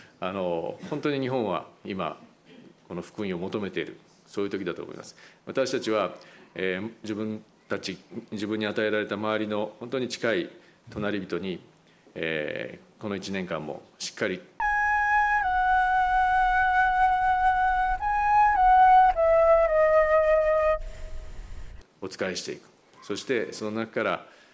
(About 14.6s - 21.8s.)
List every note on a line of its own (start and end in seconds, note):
14.60 15.42 G#5
15.42 17.97 F#5
18.00 18.55 G#5
18.55 19.11 F#5
19.15 19.67 E5
19.67 20.80 D#5